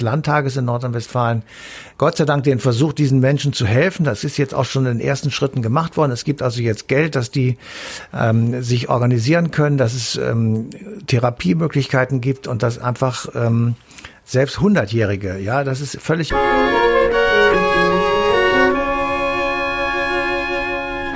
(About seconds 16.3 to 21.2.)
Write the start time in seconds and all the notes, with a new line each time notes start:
16.30 C#4 F4 G#4 C#5
16.50 C4
16.70 A#3 A#4
16.91 C5
17.10 A#4 C#5 F#5
17.30 G#3
17.51 F#3 G#4 G#5
17.73 F3
17.91 F#3 A#5
18.12 G#3
18.29 A#3 F#4
18.52 C4
18.71 C#4 F4 G#5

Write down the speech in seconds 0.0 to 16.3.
Landtages in Nordrhein-Westfalen, Gott sei Dank den Versuch, diesen Menschen zu helfen. Das ist jetzt auch schon in ersten Schritten gemacht worden. Es gibt also jetzt Geld, dass die ähm, sich organisieren können, dass es ähm, Therapiemöglichkeiten gibt und dass einfach ähm, selbst Hundertjährige, ja, das ist völlig